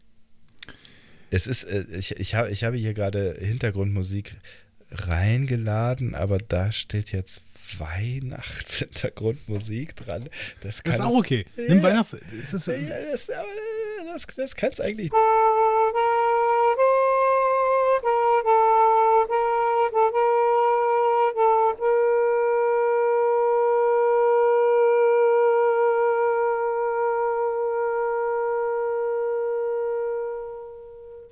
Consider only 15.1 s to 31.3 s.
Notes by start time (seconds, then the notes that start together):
15.12 A4
15.92 A#4
16.76 C5
18.02 A#4
18.43 A4
19.28 A#4
19.91 A4
20.11 A#4
21.33 A4
21.78 A#4